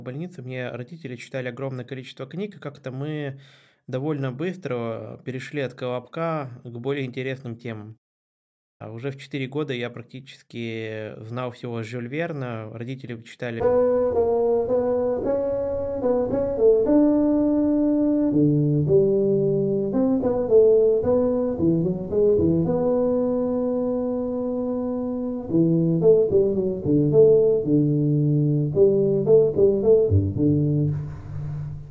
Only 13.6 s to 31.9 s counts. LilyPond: \new Staff \with { instrumentName = "tuba" } { \time 4/4 \tempo 4 = 111 b4 ais4 b4 cis'4~ | cis'8 b8 cis'8 a8 d'2~ | d'8. d4 g2 c'16~ | c'16 b8 a4 b4 e8 fis8 gis16~ |
gis16 e8 b2.~ b16~ | b2 e4 a8 g8 | fis8 d8 a4 d2 | g4 a8 g8 a8 g,8 d4 | }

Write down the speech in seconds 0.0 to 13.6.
в больнице, мне родители читали огромное количество книг, и как-то мы довольно быстро перешли от колобка к более интересным темам. А уже в 4 года я практически знал всего Жюль Верна, родители читали